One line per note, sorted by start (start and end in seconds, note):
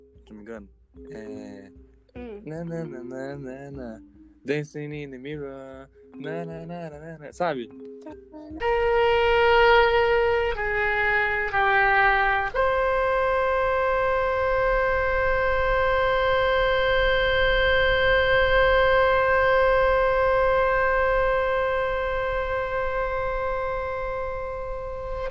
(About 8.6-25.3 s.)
8.60 10.55 A#4
10.55 11.51 G#4
11.51 12.49 G4
12.54 25.30 C5